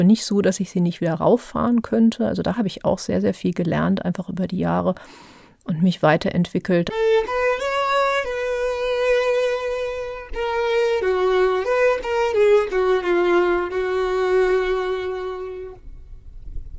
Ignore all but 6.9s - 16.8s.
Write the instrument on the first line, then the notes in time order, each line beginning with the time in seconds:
violin
6.90 A4
7.27 B4
7.59 C#5
8.24 B4
10.34 A#4
11.01 F#4
11.64 B4
12.03 A#4
12.34 G#4
12.71 F#4
13.03 F4
13.70 F#4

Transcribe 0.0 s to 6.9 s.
Nicht so, dass ich sie nicht wieder rauffahren könnte. Also da habe ich auch sehr, sehr viel gelernt, einfach über die Jahre und mich weiterentwickelt.